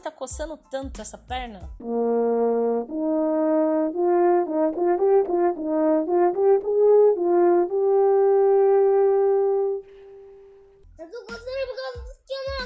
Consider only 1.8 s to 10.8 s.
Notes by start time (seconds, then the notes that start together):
1.80 A#3
2.88 D#4
3.93 F4
4.45 D#4
4.76 F4
4.98 G4
5.28 F4
5.56 D#4
6.07 F4
6.34 G4
6.63 G#4
7.15 F4
7.69 G4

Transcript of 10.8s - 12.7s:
Eu tô gostando por causa que eu não